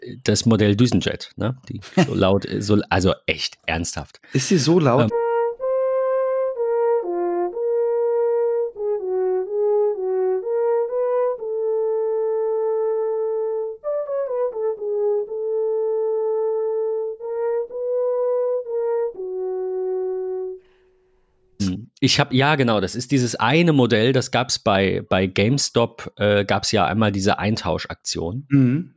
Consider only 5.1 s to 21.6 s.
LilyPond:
\new Staff \with { instrumentName = "horn" } { \time 4/4 \tempo 4 = 124 ais'4 c''2 ais'4 | f'4 ais'2~ ais'8 gis'8 | fis'4 gis'4 fis'4 ais'4 | b'4 a'2.~ |
a'2 d''8 cis''8 b'8 a'8 | gis'4 a'2.~ | a'4 ais'4 b'2 | ais'4 fis'2. | }